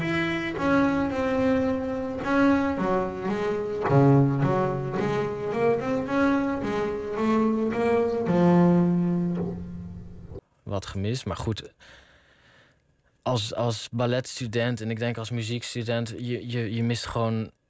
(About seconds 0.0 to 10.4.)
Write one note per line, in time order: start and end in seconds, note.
0.00 0.55 E4
0.58 1.10 C#4
1.10 2.20 C4
2.23 2.77 C#4
2.77 3.28 F#3
3.28 3.83 G#3
3.89 4.42 C#3
4.42 4.97 F#3
4.99 5.52 G#3
5.52 5.80 A#3
5.80 6.07 C4
6.07 6.62 C#4
6.62 7.17 G#3
7.17 7.72 A3
7.72 8.27 A#3
8.27 9.37 F3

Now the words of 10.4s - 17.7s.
wat gemist. Maar goed, als, als balletstudent en ik denk als muziekstudent, je, je, je mist gewoon